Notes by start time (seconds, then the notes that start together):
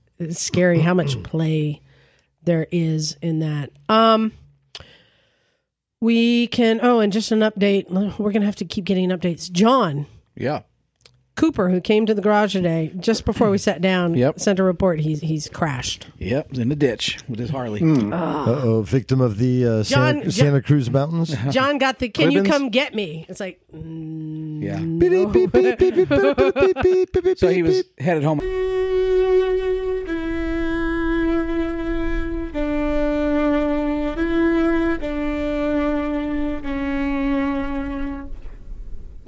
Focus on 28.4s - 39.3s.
28.40 F#4
30.06 E4
32.52 D4
34.16 E4
35.00 D4
36.62 C#4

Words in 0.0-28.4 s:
scary how much play there is in that. Um, we can. Oh, and just an update. We're gonna have to keep getting updates. John. Yeah. Cooper, who came to the garage today just before we sat down, yep. sent a report. He's he's crashed. Yep, in the ditch with his Harley. Mm. Uh oh, victim of the uh, John, Santa, John, Santa, Cruz mountains. John got the. Can you come get me? It's like. Mm, yeah. so he was headed home